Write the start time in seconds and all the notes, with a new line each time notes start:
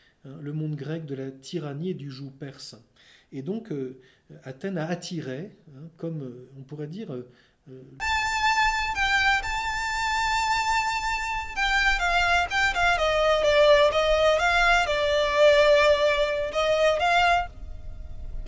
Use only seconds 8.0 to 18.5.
8.00 A5
8.94 G5
9.42 A5
11.55 G5
11.99 F5
12.50 G5
12.74 F5
12.98 D#5
13.43 D5
13.92 D#5
14.39 F5
14.86 D5
16.52 D#5
16.99 F5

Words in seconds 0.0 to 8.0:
hein, le monde grec de la tyrannie et du joug perse. Et donc euh, Athènes a attiré, hein, comme on pourrait dire,